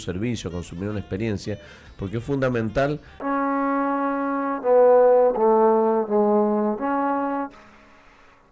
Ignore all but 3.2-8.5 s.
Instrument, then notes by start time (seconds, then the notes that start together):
trombone
3.20 C#4
4.62 B3
5.36 A3
6.07 G#3
6.78 C#4